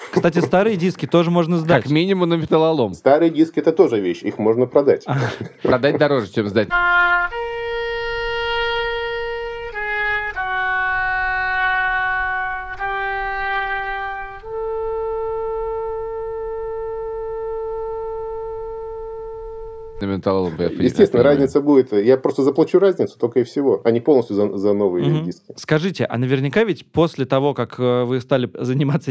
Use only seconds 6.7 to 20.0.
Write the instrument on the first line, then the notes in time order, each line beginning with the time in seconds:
oboe
6.70 F4
7.31 A#4
9.72 G#4
10.34 F#4
12.78 G4
14.42 A4